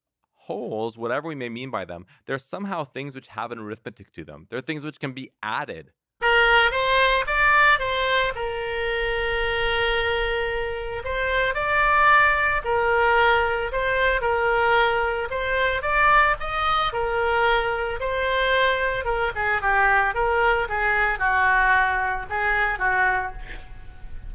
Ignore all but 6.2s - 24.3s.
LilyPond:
\new Staff \with { instrumentName = "oboe" } { \time 4/4 \tempo 4 = 112 ais'4 c''4 d''4 c''4 | ais'1~ | ais'4 c''4 d''2 | ais'2 c''4 ais'4~ |
ais'4 c''4 d''4 dis''4 | ais'2 c''2 | ais'8 gis'8 g'4 ais'4 gis'4 | fis'2 gis'4 fis'4 | }